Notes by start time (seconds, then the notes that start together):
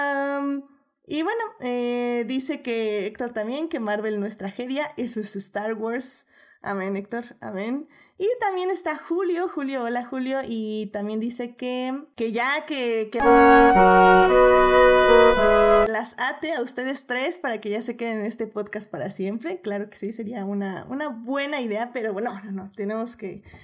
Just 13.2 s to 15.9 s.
13.20 A#3 C#4 C#5 F#5
13.73 F#3 F#4 A#4
14.27 B3 B4 D#5
15.07 A#3
15.35 G#3 G#4 E5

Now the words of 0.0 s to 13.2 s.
y bueno, eh, dice que Héctor también, que Marvel no es tragedia, eso es Star Wars. Amén, Héctor, amén. Y también está Julio, Julio, hola Julio, y también dice que, que ya que, que,